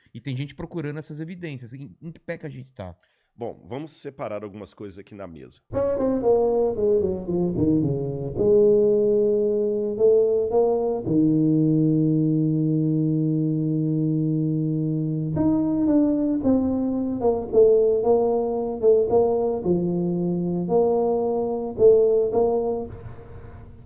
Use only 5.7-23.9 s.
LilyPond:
\new Staff \with { instrumentName = "tuba" } { \time 4/4 \tempo 4 = 112 cis'8 c'8 ais4 gis8 fis8 f8 dis8 | cis4 gis2. | a4 ais4 dis2~ | dis1~ |
dis2 dis'4 d'4 | c'4. ais8 a4 ais4~ | ais8 a8 ais4 f2 | ais2 a4 ais4 | }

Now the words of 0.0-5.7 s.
E tem gente procurando essas evidências. Em, em, que pé que a gente tá? Bom, vamos separar algumas coisas aqui na mesa.